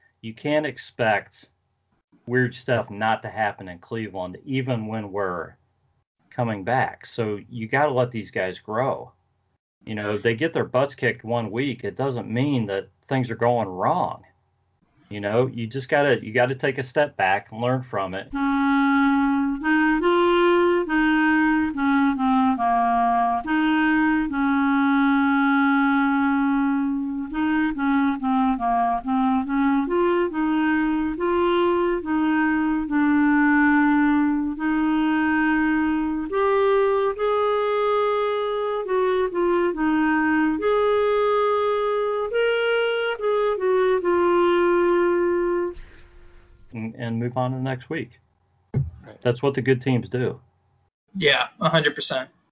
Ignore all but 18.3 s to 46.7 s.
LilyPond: \new Staff \with { instrumentName = "clarinet" } { \time 4/4 \tempo 4 = 70 cis'4. dis'8 f'4 dis'4 | cis'8 c'8 ais4 dis'4 cis'4~ | cis'2~ cis'8 dis'8 cis'8 c'8 | ais8 c'8 cis'8 f'8 dis'4 f'4 |
dis'4 d'2 dis'4~ | dis'4 g'4 gis'2 | fis'8 f'8 dis'4 gis'2 | ais'4 gis'8 fis'8 f'2 | }